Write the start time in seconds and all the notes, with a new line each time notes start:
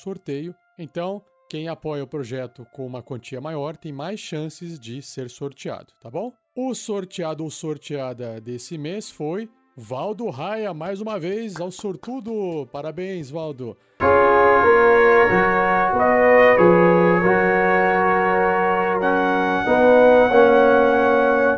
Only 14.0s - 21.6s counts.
14.00 C#4 F4 G#4 C#5
14.62 A#3 A#4
15.29 F#3 F#4
15.92 B3 B4
15.99 D#5
16.57 F3 G#4 C#5
17.21 F#3 F#4 A#4
19.01 C#4 F#5
19.65 B3 D#4 B4
20.28 A#3 C#4 C#5